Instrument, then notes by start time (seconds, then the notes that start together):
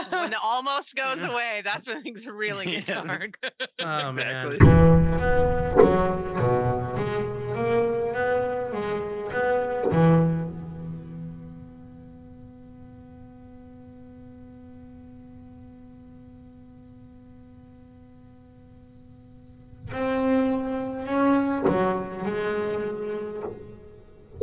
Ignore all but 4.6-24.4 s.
double bass
4.62 E3
5.18 B3
5.81 F#3
6.38 B2
6.96 G#3
7.54 A#3
8.13 B3
8.72 G#3
9.32 B3
9.91 E3
10.49 B3
19.91 C4
21.05 C#4
21.67 F#3
22.25 G#3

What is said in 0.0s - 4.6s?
when the almost goes away, that's when things really get Yeah. dark. Oh, exactly.